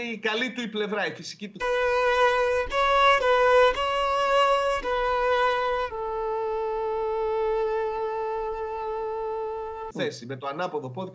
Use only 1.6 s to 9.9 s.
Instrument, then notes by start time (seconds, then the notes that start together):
violin
1.60 B4
2.70 C#5
3.20 B4
3.75 C#5
4.83 B4
5.90 A4